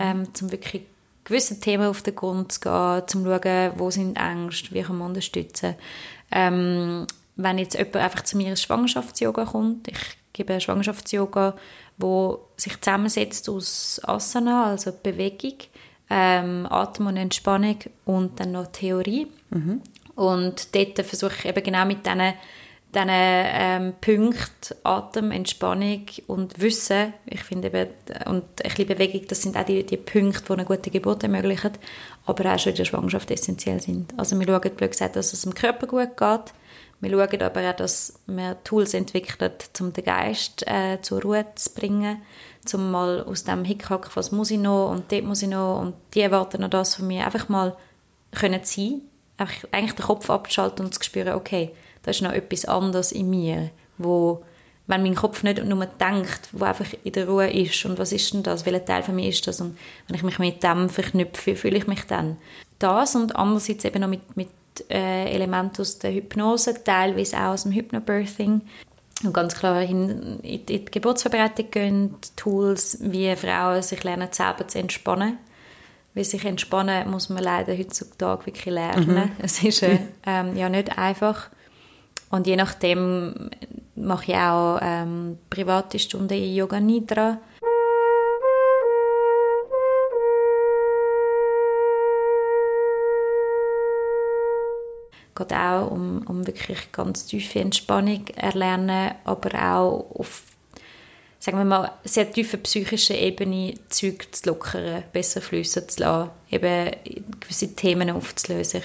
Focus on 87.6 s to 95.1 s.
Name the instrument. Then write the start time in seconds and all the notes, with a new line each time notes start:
horn
87.62 A#4
88.41 C5
88.81 A#4
89.70 C5
90.11 A#4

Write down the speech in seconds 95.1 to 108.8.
Geht auch um, um wirklich ganz tiefe Entspannung erlernen, aber auch auf sagen wir mal, sehr tiefe psychische Ebene Zeug zu lockern, besser flüssen zu lassen, eben gewisse Themen aufzulösen.